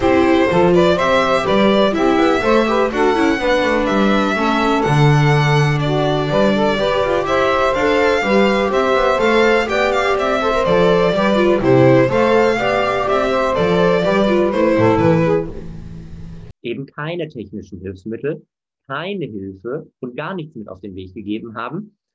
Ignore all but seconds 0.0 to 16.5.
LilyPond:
<<
  \new Staff \with { instrumentName = "violin" } { \time 4/4 \tempo 4 = 124 c''4. d''8 e''4 d''4 | e''2 fis''2 | e''2 fis''2 | d''2. e''4 |
f''2 e''4 f''4 | g''8 f''8 e''4 d''2 | c''4 f''2 e''4 | d''2 c''4 b'4 | }
  \new Staff \with { instrumentName = "saxophone" } { \time 4/4 g'4 a'8 b'8 c''4 b'4 | g'4 c''8 b'8 a'4 b'4~ | b'4 a'2. | fis'4 b'8 a'8 b'4 c''4~ |
c''4 b'4 c''2 | d''4. c''4. b'4 | g'4 c''4 d''4. c''8~ | c''4 b'4. a'4 gis'8 | }
  \new Staff \with { instrumentName = "viola" } { \time 4/4 e'4 f'4 g'2 | e'4 a'8 g'8 fis'8 e'8 d'4~ | d'4 cis'4 d'2~ | d'2 g'2 |
a'4 g'2 a'4 | g'4. a'16 ais'16 a'4 g'8 f'8 | e'4 a'4 g'2 | a'4 g'8 f'8 e'2 | }
  \new Staff \with { instrumentName = "double bass" } { \time 4/4 c'4 f4 c'4 g4 | c'8 b8 a4 d'8 cis'8 b8 a8 | g4 a4 d2~ | d4 g4 g'8 f'8 e'4 |
d'4 g4 c'8 b8 a4 | b4 c'4 f4 g4 | c4 a4 b4 c'4 | f4 g4 a8 a,8 e4 | }
>>